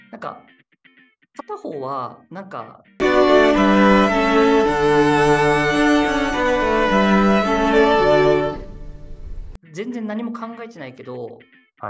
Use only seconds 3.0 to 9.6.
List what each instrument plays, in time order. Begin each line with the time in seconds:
3.00 cello B3, viola D4, violin F#4 D5
3.27 cello A3
3.54 cello G3, violin B4 E5
4.08 cello A3, viola C#4, violin A4
4.65 cello D3, viola D4, violin F#5
5.75 cello D4
6.05 cello C#4
6.32 cello B3, violin B4
6.60 cello A3
6.91 cello G3, violin E5
7.42 cello A3, viola C#4, violin A4
7.71 violin D5
7.97 cello D3, viola F#4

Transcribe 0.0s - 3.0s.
なんか、片方は、なんか、